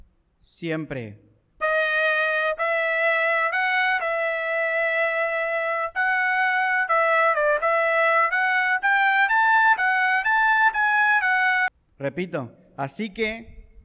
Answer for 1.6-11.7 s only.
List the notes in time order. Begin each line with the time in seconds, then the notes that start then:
1.60 D#5
2.58 E5
3.52 F#5
4.00 E5
5.95 F#5
6.88 E5
7.34 D5
7.61 E5
8.30 F#5
8.82 G5
9.28 A5
9.77 F#5
10.24 A5
10.73 G#5
11.21 F#5